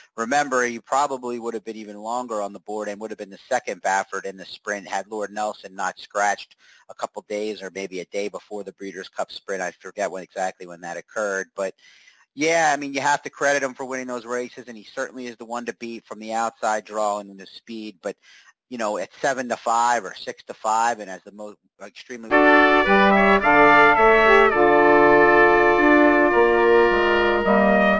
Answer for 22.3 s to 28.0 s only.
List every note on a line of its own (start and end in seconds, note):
22.30 22.85 D4
22.30 22.84 F#4
22.30 22.84 A4
22.30 23.10 D5
22.84 23.42 G3
22.84 23.40 G4
22.84 23.12 B4
23.10 23.40 C#5
23.10 23.38 E5
23.40 23.96 D3
23.40 24.24 A4
23.40 23.95 D5
23.40 23.95 F5
23.95 24.52 A3
23.95 24.50 C#5
23.95 24.50 E5
24.24 24.51 G4
24.50 25.77 D3
24.50 27.43 F4
24.50 26.31 A4
24.50 27.42 D5
25.77 26.32 D4
26.31 26.90 A#3
26.31 27.98 A#4
26.90 27.45 G#3
27.43 27.99 G3
27.43 27.98 A#3
27.43 27.99 D#5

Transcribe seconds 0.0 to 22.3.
Remember, he probably would have been even longer on the board and would have been the second Baffert in the sprint had Lord Nelson not scratched a couple days or maybe a day before the Breeders' Cup sprint. I forget when exactly when that occurred. But, yeah, I mean, you have to credit him for winning those races, and he certainly is the one to beat from the outside draw and the speed. But you know, at seven to five or six to five, and as the most extremely